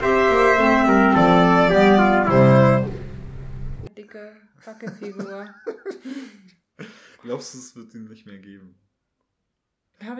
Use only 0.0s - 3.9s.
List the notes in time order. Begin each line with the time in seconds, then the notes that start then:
0.00 C4 G4 C5 E5
0.29 A#3
0.57 A3 C4
0.85 G3 A#4
1.13 F3 A4 D5
1.69 G3 B3 G4
1.98 F4
2.25 C3 G3 E4 C5